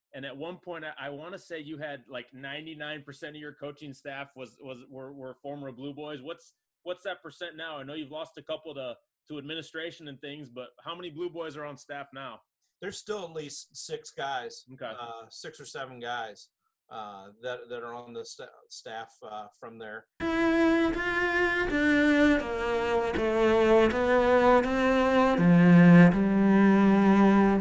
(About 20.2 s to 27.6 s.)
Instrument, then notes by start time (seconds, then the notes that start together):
cello
20.20 E4
20.94 F4
21.70 D4
22.40 A#3
23.16 A3
23.91 B3
24.64 C4
25.38 F3
26.12 G3